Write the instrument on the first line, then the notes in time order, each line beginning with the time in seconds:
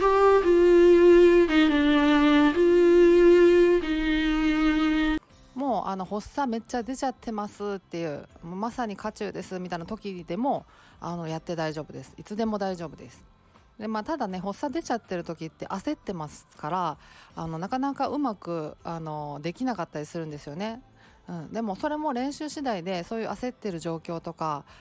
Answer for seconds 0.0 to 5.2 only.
viola
0.00 G4
0.43 F4
1.48 D#4
1.69 D4
2.54 F4
3.82 D#4